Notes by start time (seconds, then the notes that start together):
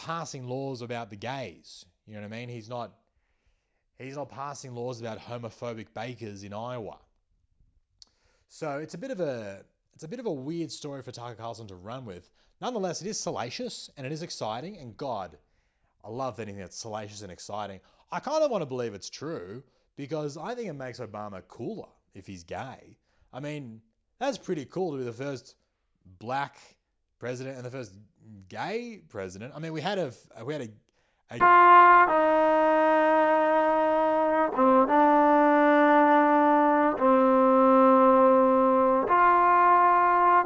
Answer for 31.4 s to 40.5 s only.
31.40 F4
32.08 D#4
34.55 C4
34.87 D4
36.98 C4
39.07 F4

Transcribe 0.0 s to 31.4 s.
passing laws about the gays. You know what I mean? He's not He's not passing laws about homophobic bakers in Iowa. So it's a bit of a it's a bit of a weird story for Tucker Carlson to run with. Nonetheless, it is salacious and it is exciting. And God, I love anything that's salacious and exciting. I kind of want to believe it's true because I think it makes Obama cooler if he's gay. I mean, that's pretty cool to be the first black president and the first gay president. I mean, we had a we had a, a